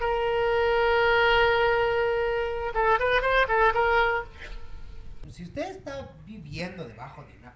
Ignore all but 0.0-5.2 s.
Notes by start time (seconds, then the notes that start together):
0.00 A#4
2.74 A4
2.99 B4
3.22 C5
3.48 A4
3.74 A#4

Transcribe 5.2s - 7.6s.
si usted está viviendo debajo de una